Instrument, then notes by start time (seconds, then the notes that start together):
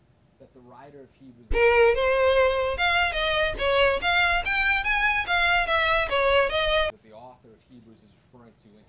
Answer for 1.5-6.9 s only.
violin
1.53 A#4
1.95 C5
2.77 F5
3.12 D#5
3.58 C#5
4.01 F5
4.45 G5
4.84 G#5
5.27 F5
5.66 E5
6.09 C#5
6.49 D#5